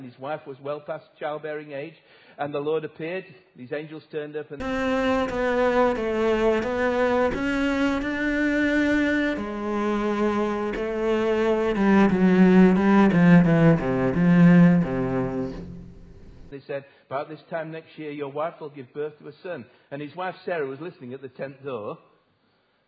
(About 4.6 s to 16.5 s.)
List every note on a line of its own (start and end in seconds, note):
4.60 5.28 C4
5.29 5.96 B3
5.96 6.63 A3
6.63 7.31 B3
7.34 8.02 C#4
8.02 9.36 D4
9.36 10.73 G#3
10.75 11.75 A3
11.75 12.09 G3
12.09 12.76 F#3
12.76 13.10 G3
13.12 13.44 F3
13.44 13.78 E3
13.79 14.13 C3
14.14 14.82 F3
14.83 15.52 C3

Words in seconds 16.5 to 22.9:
they said, About this time next year, your wife will give birth to a son. And his wife Sarah was listening at the tent door,